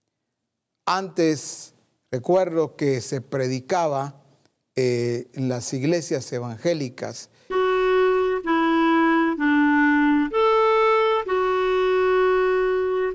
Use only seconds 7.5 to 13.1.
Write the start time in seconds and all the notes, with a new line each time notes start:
7.50 F#4
8.44 E4
9.36 D4
10.30 A4
11.25 F#4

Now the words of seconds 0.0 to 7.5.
Antes recuerdo que se predicaba eh, en las iglesias evangélicas